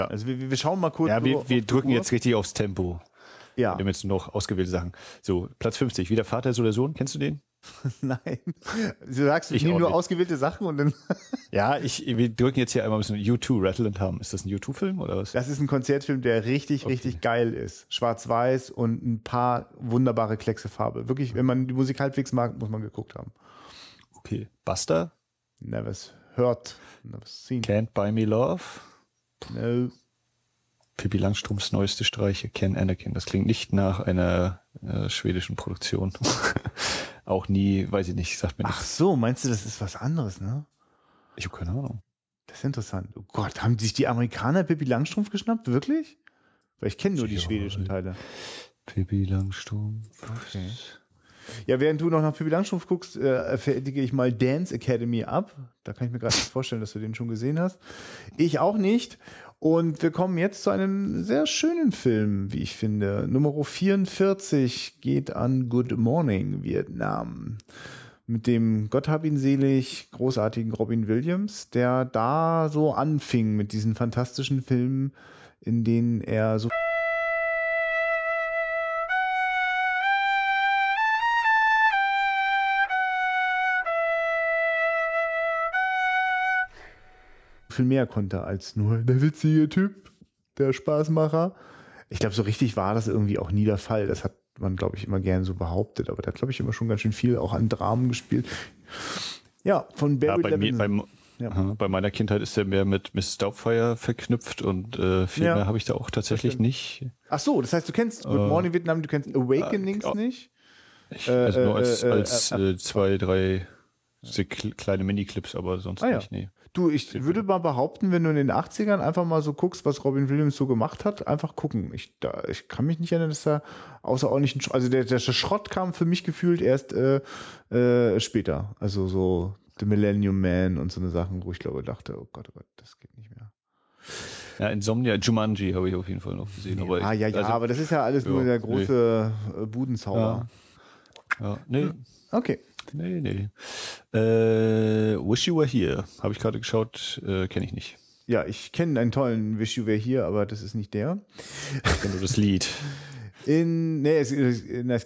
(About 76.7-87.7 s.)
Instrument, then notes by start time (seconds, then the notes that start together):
trumpet
76.70 E5
79.09 F#5
80.02 G5
80.96 A5
81.20 A#5
81.44 A5
81.91 G5
82.89 F#5
83.85 E5
85.72 F#5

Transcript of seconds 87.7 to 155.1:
viel mehr konnte als nur der witzige Typ, der Spaßmacher. Ich glaube, so richtig war das irgendwie auch nie der Fall. Das hat man, glaube ich, immer gern so behauptet. Aber der hat, glaube ich, immer schon ganz schön viel auch an Dramen gespielt. Ja, von Barry ja, bei, mir, beim, ja. bei meiner Kindheit ist er mehr mit Miss Doubtfire verknüpft und äh, viel ja. mehr habe ich da auch tatsächlich nicht. Ach so, das heißt, du kennst Good äh, Morning Vietnam, du kennst Awakenings äh, nicht? Ich, also nur als, äh, als äh, zwei, drei kleine Miniclips, aber sonst ah, ja. nicht. Nee. Du, ich würde mal behaupten, wenn du in den 80ern einfach mal so guckst, was Robin Williams so gemacht hat, einfach gucken. Ich, da, ich kann mich nicht erinnern, dass er außerordentlichen, also der, der Schrott kam für mich gefühlt erst äh, äh, später. Also so The Millennium Man und so eine Sachen, wo ich glaube, dachte, oh Gott, oh Gott, das geht nicht mehr. Ja, Insomnia, Jumanji habe ich auf jeden Fall noch gesehen. Aber ah, ja, ja, also, aber das ist ja alles ja, nur der große nee. Budenzauber. Ja. ja, nee. Okay. Nee, nee. Äh, Wish You Were Here, habe ich gerade geschaut, äh, kenne ich nicht. Ja, ich kenne einen tollen Wish You Were Here, aber das ist nicht der. Ich kenne nur das Lied. In, nee, es, es